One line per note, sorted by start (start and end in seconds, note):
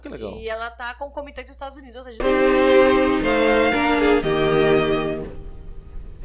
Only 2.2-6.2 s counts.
2.20 3.20 C4
2.20 3.71 D#4
2.20 3.21 G4
2.20 3.21 C5
3.21 3.72 A3
3.21 3.71 C5
3.21 4.22 F5
3.71 4.23 A#3
3.71 4.21 D4
3.71 3.96 A#4
3.99 4.23 G#4
4.22 5.23 D#3
4.22 5.24 A#3
4.22 5.23 G4
4.22 5.22 D#5